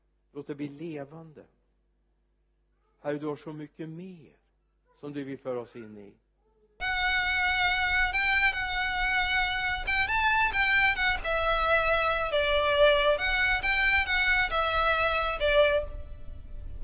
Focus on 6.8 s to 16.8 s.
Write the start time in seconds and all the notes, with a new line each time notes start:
6.80 F#5
8.12 G5
8.52 F#5
9.87 G5
10.07 A5
10.52 G5
10.95 F#5
11.24 E5
12.31 D5
13.17 F#5
13.62 G5
14.06 F#5
14.50 E5
15.39 D5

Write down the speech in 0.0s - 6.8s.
Låt det bli levande. Herre du har så mycket mer som du vill föra oss in i.